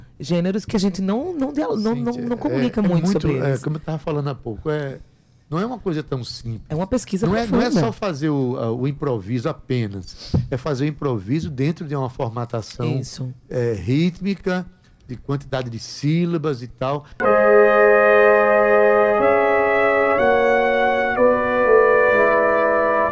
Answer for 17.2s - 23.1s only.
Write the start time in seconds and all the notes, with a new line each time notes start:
17.20 G#3 G#4 C5 D#5
19.17 C#4 C#5 E5
20.18 A#3 F#4 F#5
21.16 B3 B4 D5
21.65 A3
22.11 G#3 E4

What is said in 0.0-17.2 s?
gêneros que a gente não, não, não, não, não comunica é, é muito, sobre é, eles. como eu estava falando há pouco, é, não é uma coisa tão simples. É uma pesquisa Não é, não é profunda. só fazer o, o improviso apenas. É fazer o improviso dentro de uma formatação é, rítmica, de quantidade de sílabas e tal.